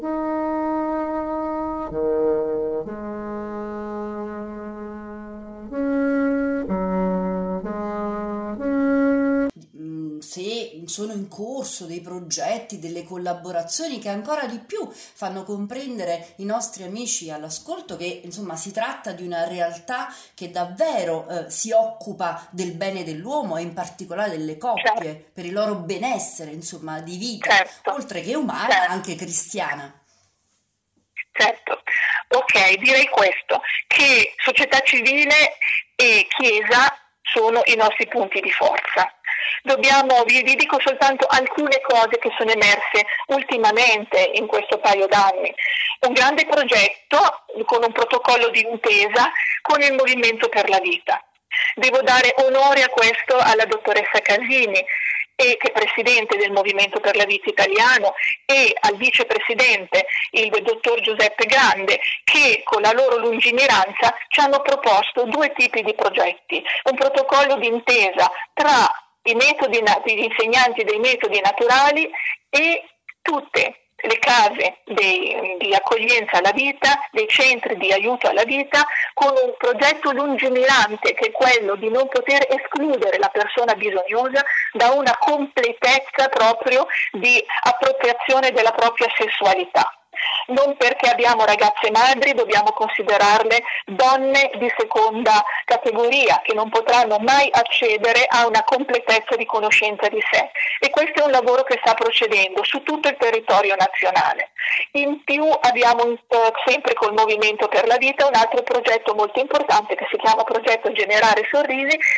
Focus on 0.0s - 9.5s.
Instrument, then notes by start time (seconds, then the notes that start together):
bassoon
0.00 D#4
1.90 D#3
2.84 G#3
5.69 C#4
6.68 F#3
7.62 G#3
8.57 C#4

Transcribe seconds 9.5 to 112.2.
mh, se sono in corso dei progetti, delle collaborazioni che ancora di più fanno comprendere i nostri amici all'ascolto che insomma si tratta di una realtà che davvero eh, si occupa del bene dell'uomo e in particolare delle coppie, certo. per il loro benessere insomma di vita, certo. oltre che umana, certo. anche cristiana. Certo, ok, direi questo, che società civile e Chiesa sono i nostri punti di forza. Dobbiamo, vi, vi, dico soltanto alcune cose che sono emerse ultimamente in questo paio d'anni. Un grande progetto con un protocollo di intesa con il Movimento per la Vita. Devo dare onore a questo alla dottoressa Casini, e che è presidente del Movimento per la Vita Italiano e al vicepresidente il dottor Giuseppe Grande che con la loro lungimiranza ci hanno proposto due tipi di progetti, un protocollo d'intesa tra i metodi, gli insegnanti dei metodi naturali e tutte le case dei, di accoglienza alla vita, dei centri di aiuto alla vita, con un progetto lungimirante che è quello di non poter escludere la persona bisognosa da una completezza proprio di appropriazione della propria sessualità non perché abbiamo ragazze madri dobbiamo considerarle donne di seconda categoria che non potranno mai accedere a una completezza di conoscenza di sé e questo è un lavoro che sta procedendo su tutto il territorio nazionale. In più abbiamo sempre col Movimento per la Vita un altro progetto molto importante che si chiama Progetto Generare Sorrisi